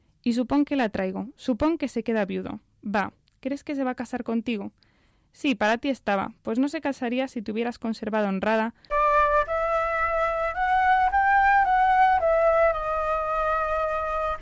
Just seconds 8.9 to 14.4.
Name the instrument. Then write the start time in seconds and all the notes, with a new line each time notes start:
flute
8.90 D5
9.46 E5
10.54 F#5
11.11 G5
11.64 F#5
12.20 E5
12.72 D#5